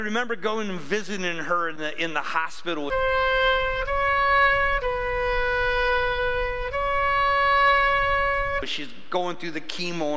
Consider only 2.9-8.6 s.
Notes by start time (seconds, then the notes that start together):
2.90 C5
3.86 C#5
4.81 B4
6.71 C#5